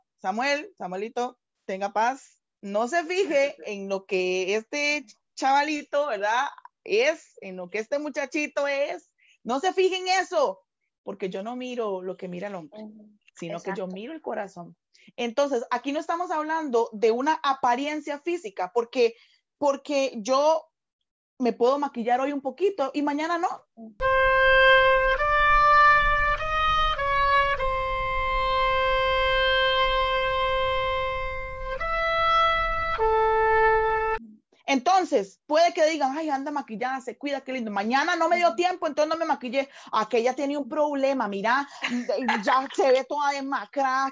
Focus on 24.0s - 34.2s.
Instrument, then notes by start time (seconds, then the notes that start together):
oboe
24.00 C5
25.17 D5
26.38 D#5
26.97 C#5
27.58 C5
31.79 E5
32.98 A4